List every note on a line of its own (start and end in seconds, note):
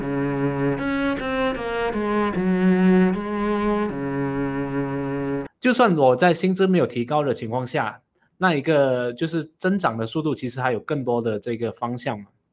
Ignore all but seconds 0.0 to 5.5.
0.00 0.78 C#3
0.78 1.17 C#4
1.19 1.55 C4
1.55 1.93 A#3
1.93 2.32 G#3
2.35 3.13 F#3
3.13 3.89 G#3
3.89 5.45 C#3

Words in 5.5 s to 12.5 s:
就算我在薪资没有提高的情况下，那一个就是增长的速度，其实还有更多的这个方向嘛。